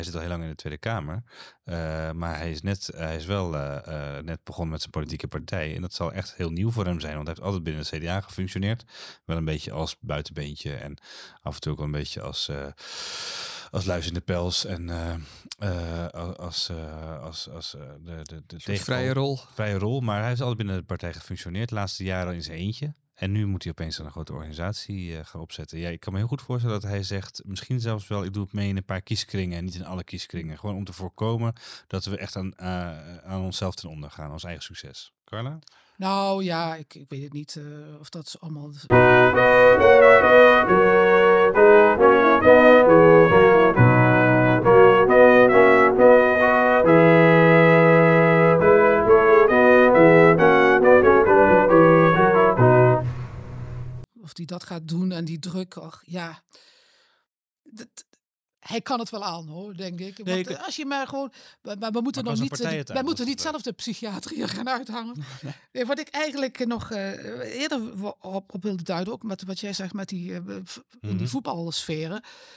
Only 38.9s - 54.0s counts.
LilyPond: <<
  \new Staff \with { instrumentName = "trumpet" } { \time 4/4 \tempo 4 = 136 b'4 dis''4 fis''8 e''8 dis''4 | cis''2 b'4 cis''4 | dis''4 cis''2 b'4~ | b'4 cis''4 dis''4 e''4 |
dis''2 e''2~ | e''2 b'4 cis''4 | dis''4 e''4 fis''4 d''8 cis''8 | b'4 cis''2 b'4 | }
  \new Staff \with { instrumentName = "horn" } { \time 4/4 fis'4 b'4 cis''4 b'4 | ais'2 gis'4 fis'8 e'8 | dis'4 gis'4 fis'8 e'8 dis'4~ | dis'4 fis'2.~ |
fis'4 b'2.~ | b'2. a'8 gis'8 | fis'4 gis'4 fis'2 | b'2 ais'4 fis'4 | }
  \new Staff \with { instrumentName = "trombone" } { \time 4/4 dis'4 fis'2.~ | fis'2 dis'4 cis'4 | b2 ais4 fis4~ | fis4 ais4 b4 cis'4 |
b4 fis'4 gis'2~ | gis'2 e'2 | b2 cis'4 b8 cis'8 | d'4 g'4 fis'8 e'8 dis'4 | }
  \new Staff \with { instrumentName = "tuba" } { \time 4/4 b,4 b4 ais4 b4 | fis2 gis4 ais4 | b4 e4 fis4 b,4~ | b,4 fis4 b4 ais4 |
b2 e2~ | e2 gis4 a4 | b4 e4 ais4 b8 a8 | g8 fis8 e4 fis4 b,4 | }
>>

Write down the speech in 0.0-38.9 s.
Hij zit al heel lang in de Tweede Kamer. Uh, maar hij is, net, hij is wel net begonnen met zijn politieke partij. En dat zal echt heel nieuw voor hem zijn. Want hij heeft altijd binnen de CDA gefunctioneerd. Wel een beetje als buitenbeentje en af en toe ook een beetje als als luis in de pels en uh, als, uh, als, als de, de, de vrije rol. Vrije rol, maar hij heeft altijd binnen de partij gefunctioneerd, de laatste jaren in zijn eentje. En nu moet hij opeens een grote organisatie gaan opzetten. Ja, ik kan me heel goed voorstellen dat hij zegt, misschien zelfs wel, ik doe het mee in een paar kieskringen en niet in alle kieskringen. Gewoon om te voorkomen dat we echt aan, aan onszelf ten onder gaan, ons eigen succes. Carla? Nou ja, ik, ik weet het niet of dat allemaal,